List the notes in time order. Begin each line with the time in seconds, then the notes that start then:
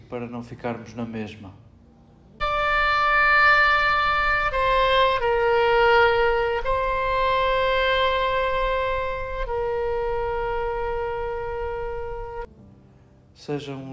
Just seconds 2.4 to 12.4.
2.40 D5
4.51 C5
5.20 A#4
6.64 C5
9.46 A#4